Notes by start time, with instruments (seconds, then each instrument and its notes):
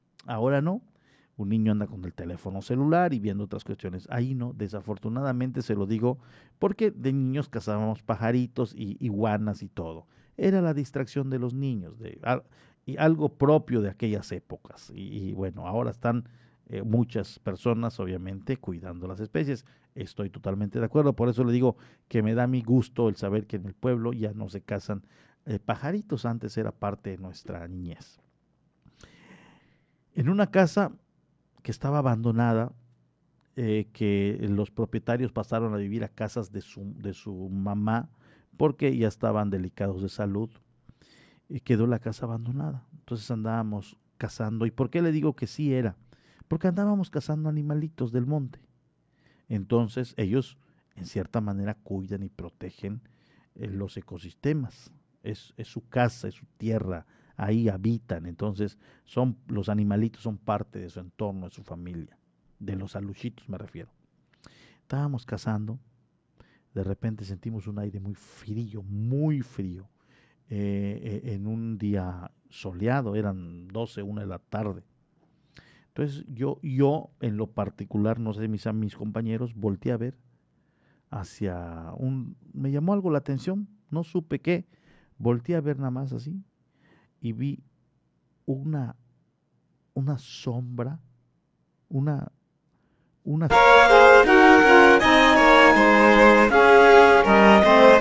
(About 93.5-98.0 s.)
93.50 cello A#3, saxophone A#4, violin C#5, clarinet F5
93.88 saxophone G#4, violin C5
94.23 cello D#4, saxophone F#4, violin A#4, clarinet F#5
94.62 cello C#4, saxophone F4
94.99 cello C4, saxophone D#4, violin D#5, clarinet G#5
95.35 cello A#3, violin C#5
95.74 cello G#3, violin C5
96.49 saxophone C#4, cello C#4, violin G#4, clarinet F5
97.24 cello G3, violin A#4, clarinet D#5
97.62 cello A3, saxophone C4, violin C5